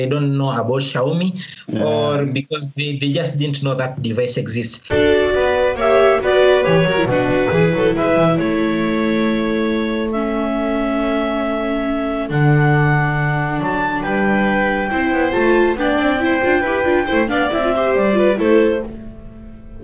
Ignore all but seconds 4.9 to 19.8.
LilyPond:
<<
  \new Staff \with { instrumentName = "clarinet" } { \time 4/4 \tempo 4 = 138 d''2 e''4 d''4 | cis''4 b'2 e''4 | cis''1 | e''1~ |
e''4 fis''2. | a''4 g''2. | a''4 g''2.~ | g''8 f''8 e''4 d''4 c''4 | }
  \new Staff \with { instrumentName = "violin" } { \time 4/4 a'4 b'4 cis''4 b'4~ | b'8 ais'8 fis'4 gis'8 a'8 b'4 | a'1~ | a'1~ |
a'1~ | a'4 b'2 c''4~ | c''4 d''4 c''4 b'4 | c''8 d''4 c''4 b'8 a'4 | }
  \new Staff \with { instrumentName = "viola" } { \time 4/4 fis'2 g'4 fis'4 | g'8 fis'16 e'16 d'4 e'2~ | e'1 | cis'1~ |
cis'4 d'2.~ | d'2. e'4 | f'4 d'4 e'8 f'8 g'8 f'8 | e'8 d'8 e'16 f'16 g'4 f'8 e'4 | }
  \new Staff \with { instrumentName = "double bass" } { \time 4/4 d'4 b4 ais4 b4 | e8 fis8 b,4 e8 fis8 gis8 e8 | a1~ | a1~ |
a4 d2. | fis4 g2 c'8 b8 | a4 b8 c'4 d'8 e'8 d'8 | a8 b8 c'4 g4 a4 | }
>>